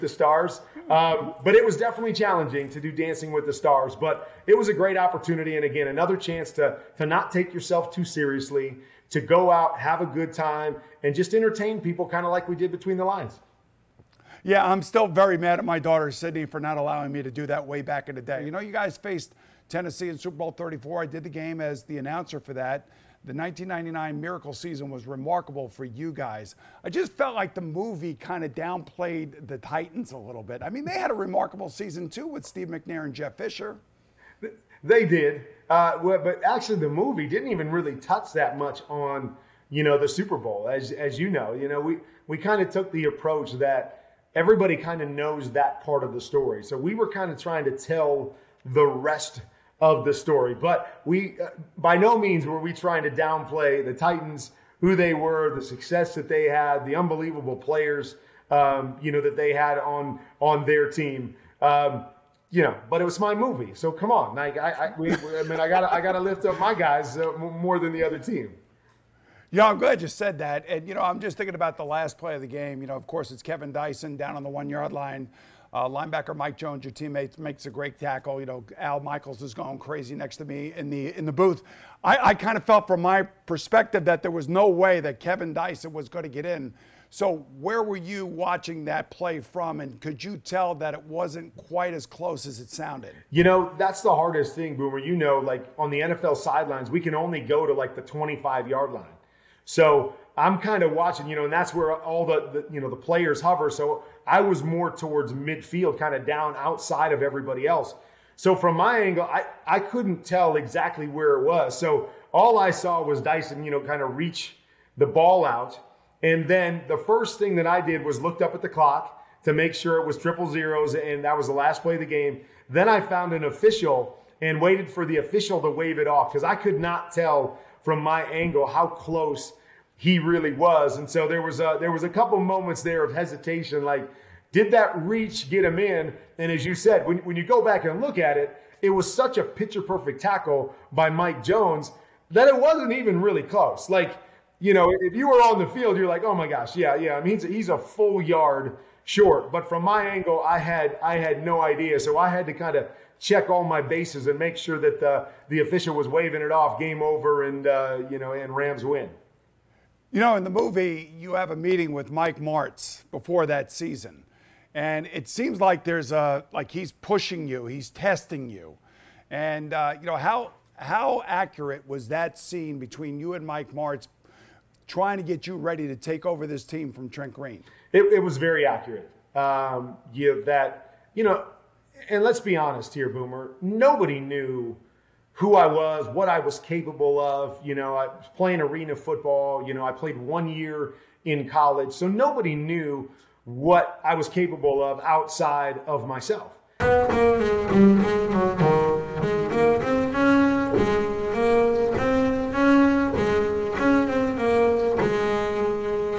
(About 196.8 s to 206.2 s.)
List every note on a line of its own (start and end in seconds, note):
196.80 197.09 B3
197.12 197.39 A#3
197.39 197.69 G#3
197.71 198.01 G3
198.02 198.32 G#3
198.32 198.60 F#3
198.60 199.21 D#3
199.21 199.51 G#3
199.51 199.81 A#3
199.82 200.13 C4
200.13 200.73 C#4
200.76 201.33 G#3
201.33 201.93 A#3
201.97 202.52 C4
202.52 203.13 C#4
203.16 203.76 G#3
203.79 204.07 C#4
204.07 204.37 C4
204.37 204.98 A#3
205.00 206.19 G#3